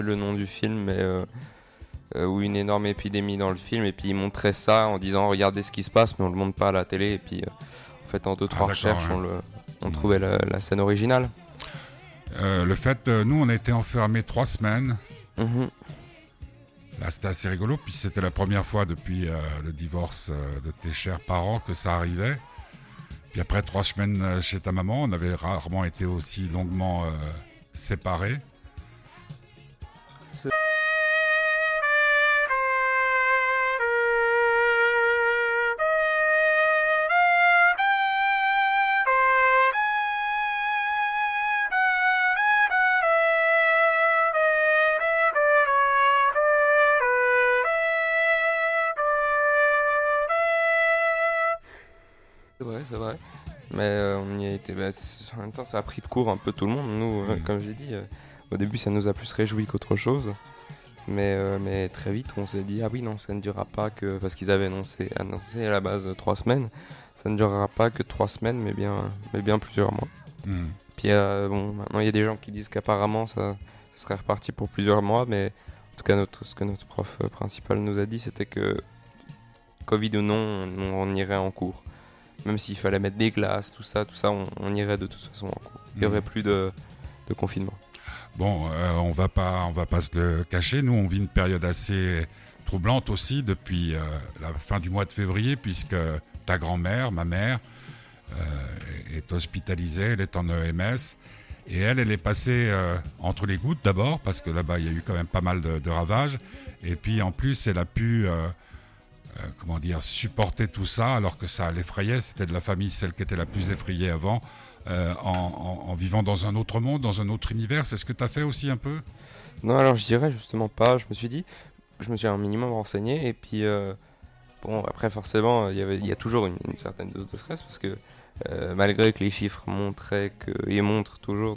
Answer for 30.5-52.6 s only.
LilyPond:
\new Staff \with { instrumentName = "trumpet" } { \time 4/4 \tempo 4 = 91 dis''2 d''4 c''4~ | c''4 ais'2. | dis''2 f''4 g''4~ | g''4 c''4 gis''2~ |
gis''4 fis''4 gis''8 fis''8 e''4~ | e''4 dis''4 e''8 d''8 cis''4 | d''4 b'4 e''2 | d''2 e''2 | }